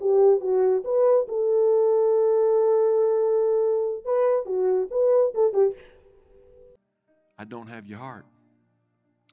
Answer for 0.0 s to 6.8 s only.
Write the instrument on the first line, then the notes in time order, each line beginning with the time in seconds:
horn
0.00 G4
0.40 F#4
0.84 B4
1.28 A4
4.05 B4
4.45 F#4
4.90 B4
5.34 A4
5.53 G4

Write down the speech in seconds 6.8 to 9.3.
I don't have your heart.